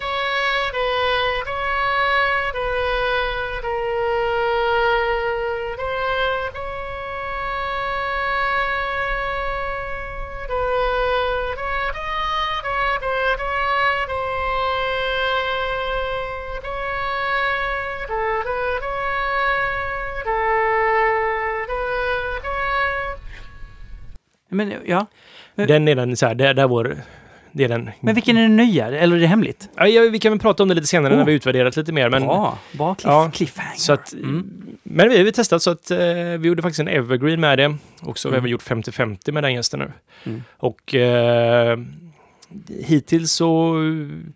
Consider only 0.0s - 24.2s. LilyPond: \new Staff \with { instrumentName = "oboe" } { \time 4/4 \tempo 4 = 83 cis''4 b'4 cis''4. b'8~ | b'4 ais'2. | c''4 cis''2.~ | cis''2~ cis''8 b'4. |
cis''8 dis''4 cis''8 c''8 cis''4 c''8~ | c''2. cis''4~ | cis''4 a'8 b'8 cis''2 | a'2 b'4 cis''4 | }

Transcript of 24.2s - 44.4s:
Men, ja. Men- den är den så här, det, där vår... Det är den... men vilken är den nya? Eller är det hemligt? Ja, ja, vi kan väl prata om det lite senare Oh. när vi utvärderat lite mer. Men, bra, bra cliff, Ja, cliffhanger. så att, Mm. men vi har ju testat så att eh, vi gjorde faktiskt en evergreen med det. Och så har Mm. vi gjort 50-50 med den gästen nu. Mm. Och eh, hittills så...